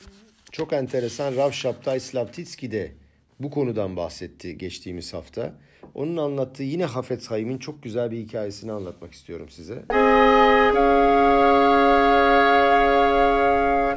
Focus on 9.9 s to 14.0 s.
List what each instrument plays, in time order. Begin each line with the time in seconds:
9.90 bassoon C4, clarinet G#4, oboe D#5, flute G#5
10.71 bassoon C#4, oboe C#5, flute F5